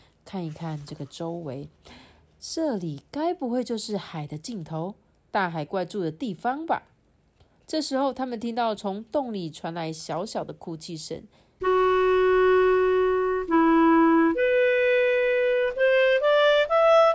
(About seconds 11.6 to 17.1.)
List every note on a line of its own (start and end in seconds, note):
11.61 13.46 F#4
13.48 14.34 E4
14.34 15.73 B4
15.76 16.20 C5
16.20 16.66 D5
16.69 17.14 E5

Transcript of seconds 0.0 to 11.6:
看一看这个周围。这里该不会就是海的尽头，大海怪住的地方吧？这时候，他们听到从洞里传来小小的哭泣声。